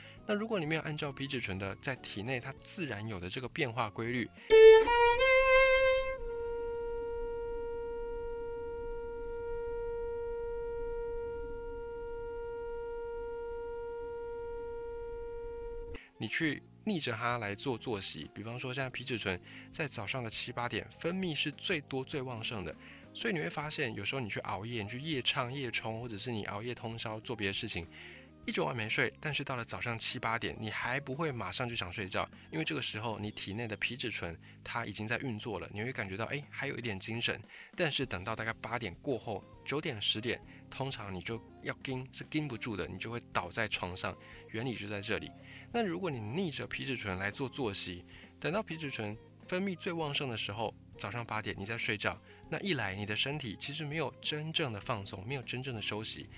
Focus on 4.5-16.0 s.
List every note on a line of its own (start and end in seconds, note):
4.50 4.82 A4
4.86 5.18 A#4
5.18 6.16 C5
6.16 15.94 A#4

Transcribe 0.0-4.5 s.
那如果你没有按照皮质醇的在体内它自然有的这个变化规律，